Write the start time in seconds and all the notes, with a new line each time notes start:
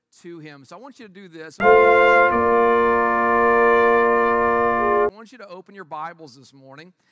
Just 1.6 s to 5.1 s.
1.60 A3 F4 C5 F5
2.30 A#3 A#4 D5
4.77 G#4